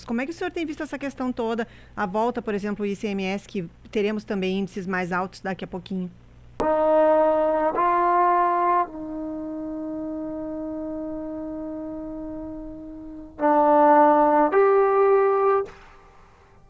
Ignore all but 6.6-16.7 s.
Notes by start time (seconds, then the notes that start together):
6.60 D#4
7.75 F4
8.86 D#4
13.38 D4
14.51 G4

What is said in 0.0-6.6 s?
Como é que o senhor tem visto essa questão toda? A volta, por exemplo, o ICMS, que teremos também índices mais altos daqui a pouquinho.